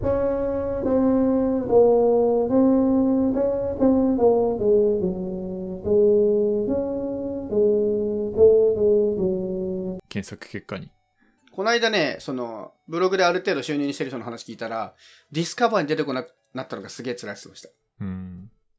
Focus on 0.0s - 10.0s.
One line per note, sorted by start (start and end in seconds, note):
0.02 0.84 C#4
0.84 1.67 C4
1.69 2.49 A#3
2.49 3.32 C4
3.33 3.75 C#4
3.79 4.18 C4
4.18 4.59 A#3
4.59 5.00 G#3
5.00 5.83 F#3
5.84 6.67 G#3
6.67 7.50 C#4
7.50 8.33 G#3
8.36 8.75 A3
8.75 9.17 G#3
9.17 10.00 F#3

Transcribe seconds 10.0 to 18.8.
検索結果に。この間ね、その、ブログである程度収入にしてる人の話聞いたら、ディスカバーに出てこなくなったのがすげえ辛いって言ってました。うん。